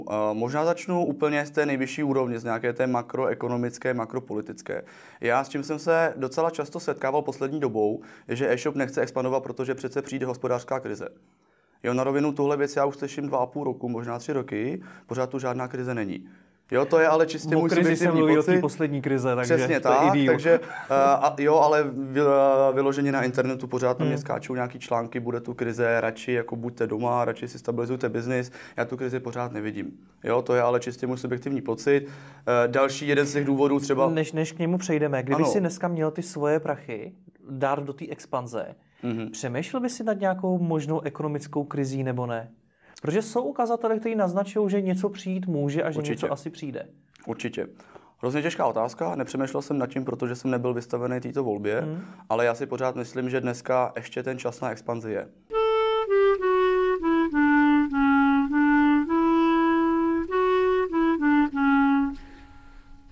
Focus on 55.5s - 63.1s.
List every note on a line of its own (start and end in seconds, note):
55.50 56.07 A4
56.07 56.37 G4
56.38 56.98 F#4
56.99 57.29 E4
57.29 57.88 D4
57.88 58.48 C#4
58.48 59.05 D4
59.05 60.25 E4
60.28 60.88 F#4
60.88 61.17 E4
61.17 61.47 D4
61.52 62.12 C#4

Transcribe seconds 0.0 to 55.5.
Uh, možná začnu úplně z té nejvyšší úrovně, z nějaké té makroekonomické, makropolitické. Já s čím jsem se docela často setkával poslední dobou, je, že e-shop nechce expandovat, protože přece přijde hospodářská krize. Jo, na rovinu tuhle věc já už slyším dva a půl roku, možná tři roky, pořád tu žádná krize není. Jo, to je ale čistě O můj krizi se od té pocit. poslední krize, takže Přesně to je tak, díl. takže uh, a, jo, ale vy, uh, vyloženě na internetu pořád Hmm. na mě skáčou nějaký články, bude tu krize, radši jako buďte doma, radši si stabilizujte biznis, já tu krizi pořád nevidím. Jo, to je ale čistě můj subjektivní pocit. Uh, další jeden z těch důvodů třeba... Než, než k němu přejdeme, kdyby Ano. si dneska měl ty svoje prachy dát do té expanze. Mm-hmm. přemýšlel by si nad nějakou možnou ekonomickou krizí nebo ne? Protože jsou ukazatele, které naznačují, že něco přijít může a že Určitě. něco asi přijde. Určitě. Hrozně těžká otázka, nepřemýšlel jsem nad tím, protože jsem nebyl vystavený této volbě, hmm. ale já si pořád myslím, že dneska ještě ten čas na expanzi je.